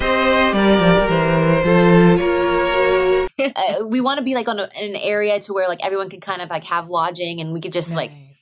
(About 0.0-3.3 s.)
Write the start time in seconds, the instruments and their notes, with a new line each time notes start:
0.00 cello C4, viola G4, violin C5 D#5
0.52 cello G3, violin A#4 D5
0.80 cello F3
0.98 cello G3
1.08 cello E3, violin C5
1.64 cello F3, viola F4, violin A4
2.16 cello A#3, violin A#4 C#5
2.72 viola F#4